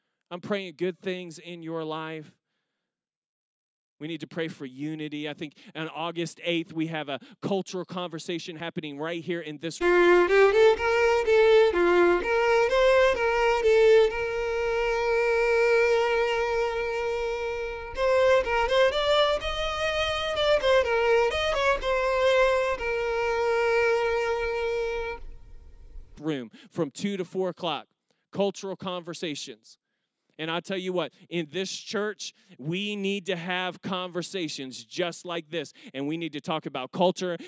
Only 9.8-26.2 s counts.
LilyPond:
\new Staff \with { instrumentName = "violin" } { \time 4/4 \tempo 4 = 125 f'4 g'8 a'8 ais'4 a'4 | f'4 ais'4 c''4 ais'4 | a'4 ais'2.~ | ais'1~ |
ais'4 c''4 ais'8 c''8 d''4 | dis''2 d''8 c''8 ais'4 | dis''8 cis''8 c''2 ais'4~ | ais'1 | }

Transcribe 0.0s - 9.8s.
I'm praying good things in your life. We need to pray for unity. I think on August 8th, we have a cultural conversation happening right here in this